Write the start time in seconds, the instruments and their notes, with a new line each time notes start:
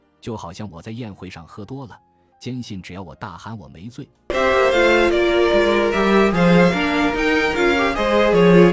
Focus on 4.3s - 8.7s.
4.30 cello C4, viola G4, violin C5 E5
4.52 cello A#3
4.71 cello A3, viola F4, violin F5
5.10 cello A#3, violin A#4 D5
5.53 cello G#3
5.91 cello G3, viola G4, violin E5
6.31 cello F3, viola G#4, violin C5 F5
6.72 cello A#3, viola D4, violin A#4
7.13 viola D#4, cello D#4, violin G5
7.55 cello C#4, viola F4, violin F5
7.77 viola G4
7.94 cello G#3, viola G#4, violin C5 D#5
8.32 cello F3, violin G#4 C#5
8.53 viola F4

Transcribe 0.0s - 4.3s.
就好像我在宴会上喝多了，坚信只要我大喊我没醉，